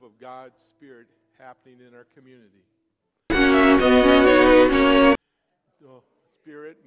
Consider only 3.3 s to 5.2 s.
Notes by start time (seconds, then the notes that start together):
3.30 A#3 C#4 F#4 F#5
3.52 E5
3.79 B3 D#5
4.02 C#4
4.25 D#4 C#5
4.45 B4
4.68 A#3 C#4 C#5